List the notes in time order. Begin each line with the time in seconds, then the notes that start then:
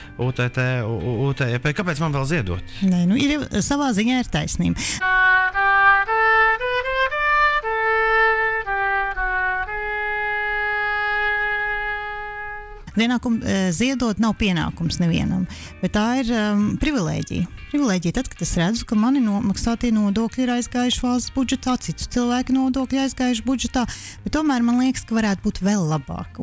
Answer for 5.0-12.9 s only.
5.00 F#4
5.53 G4
6.06 A4
6.59 B4
6.83 C5
7.10 D5
7.62 A4
8.65 G4
9.15 F#4
9.66 G#4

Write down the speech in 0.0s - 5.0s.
UTT, UTP. Kāpēc man vēl ziedot? Nē, nu, ir, savā ziņā ir taisnība.